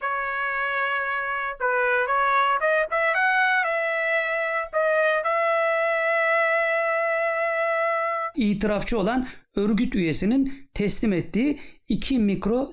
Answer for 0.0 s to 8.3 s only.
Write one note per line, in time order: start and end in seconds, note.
0.01 1.57 C#5
1.60 2.06 B4
2.06 2.58 C#5
2.60 2.86 D#5
2.90 3.14 E5
3.14 3.64 F#5
3.64 4.68 E5
4.72 5.23 D#5
5.23 8.35 E5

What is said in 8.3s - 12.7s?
itirafçı olan örgüt üyesinin teslim ettiği 2 mikro